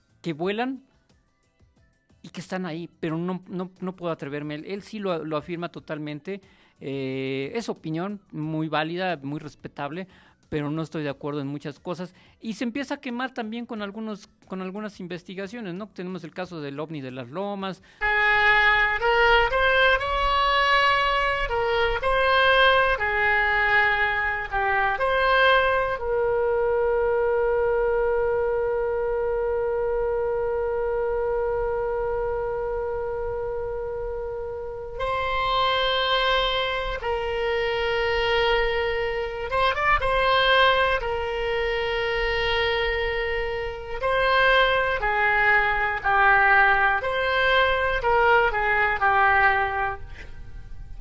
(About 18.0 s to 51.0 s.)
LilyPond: \new Staff \with { instrumentName = "oboe" } { \time 4/4 \tempo 4 = 60 gis'4 ais'8 c''8 cis''4. ais'8 | c''4 gis'4. g'8 c''4 | ais'1~ | ais'1~ |
ais'4 c''2 ais'4~ | ais'4. c''16 d''16 c''4 ais'4~ | ais'2 c''4 gis'4 | g'4 c''4 ais'8 gis'8 g'4 | }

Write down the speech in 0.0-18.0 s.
que vuelan y que están ahí, pero no, no, no puedo atreverme. Él, sí lo, lo, afirma totalmente. Eh, es opinión muy válida, muy respetable, pero no estoy de acuerdo en muchas cosas. Y se empieza a quemar también con, algunos, con algunas investigaciones, ¿no? Tenemos el caso del ovni de las lomas,